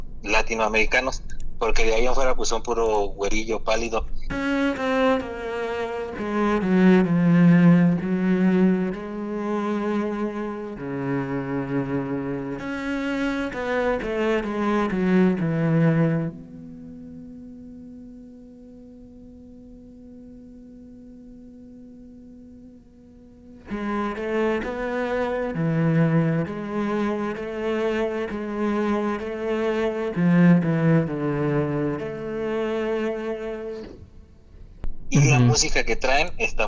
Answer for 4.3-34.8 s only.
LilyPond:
\new Staff \with { instrumentName = "cello" } { \time 4/4 \tempo 4 = 65 cis'8 c'8 ais4 gis8 fis8 f4 | fis4 gis2 cis4~ | cis4 cis'4 b8 a8 gis8 fis8 | e4 b2.~ |
b1~ | b4 gis8 a8 b4 e4 | gis4 a4 gis4 a4 | f8 e8 d4 a2 | }